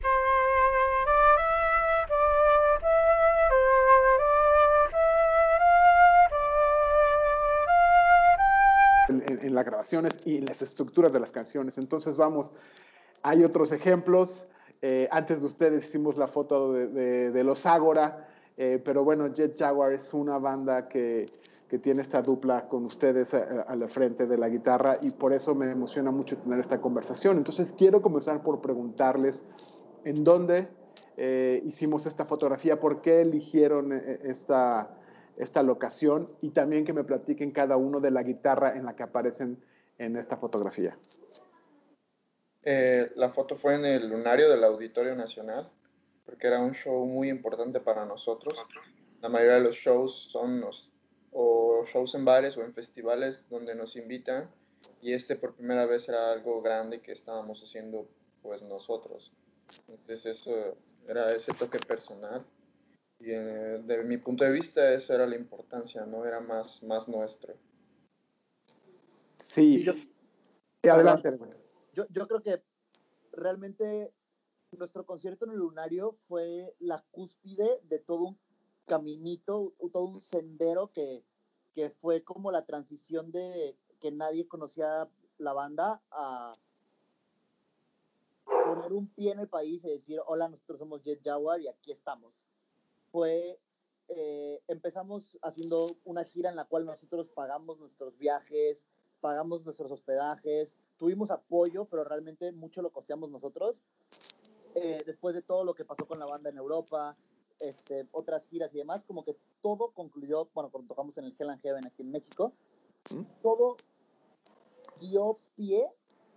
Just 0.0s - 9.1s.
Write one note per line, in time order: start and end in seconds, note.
0.03 1.06 C5
1.06 1.36 D5
1.36 2.06 E5
2.09 2.78 D5
2.82 3.49 E5
3.49 4.17 C5
4.17 4.87 D5
4.92 5.58 E5
5.58 6.28 F5
6.30 7.66 D5
7.66 8.36 F5
8.37 9.06 G5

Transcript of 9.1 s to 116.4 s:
en, las grabaciones y en las estructuras de las canciones. Entonces, vamos, hay otros ejemplos. Eh, antes de ustedes hicimos la foto de, los Ágora, eh, pero bueno, Jet Jaguar es una banda que, tiene esta dupla con ustedes a, a, la frente de la guitarra y por eso me emociona mucho tener esta conversación. Entonces quiero comenzar por preguntarles en dónde eh, hicimos esta fotografía, por qué eligieron eh, esta, esta locación y también que me platiquen cada uno de la guitarra en la que aparecen en esta fotografía. Eh, la foto fue en el lunario del Auditorio Nacional, porque era un show muy importante para nosotros. La mayoría de los shows son o shows en bares o en festivales donde nos invitan y este por primera vez era algo grande que estábamos haciendo pues nosotros. Entonces eso era ese toque personal. Y eh, de mi punto de vista esa era la importancia, ¿no? Era más, más nuestro. Sí. Yo, adelante. Yo, yo creo que realmente nuestro concierto en el Lunario fue la cúspide de todo un caminito, todo un sendero que, que fue como la transición de que nadie conocía la banda a poner un pie en el país y decir, hola, nosotros somos Jet Jaguar y aquí estamos. Fue, eh, empezamos haciendo una gira en la cual nosotros pagamos nuestros viajes, pagamos nuestros hospedajes, tuvimos apoyo, pero realmente mucho lo costeamos nosotros. Eh, después de todo lo que pasó con la banda en Europa, este, otras giras y demás, como que todo concluyó, bueno, cuando tocamos en el Hell and Heaven aquí en México, todo dio pie